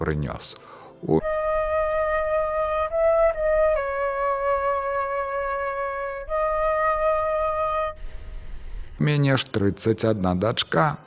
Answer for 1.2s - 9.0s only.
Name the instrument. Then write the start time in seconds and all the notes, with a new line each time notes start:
flute
1.20 D#5
2.90 E5
3.34 D#5
3.75 C#5
6.26 D#5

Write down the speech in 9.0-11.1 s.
мяне ж 31 дачка,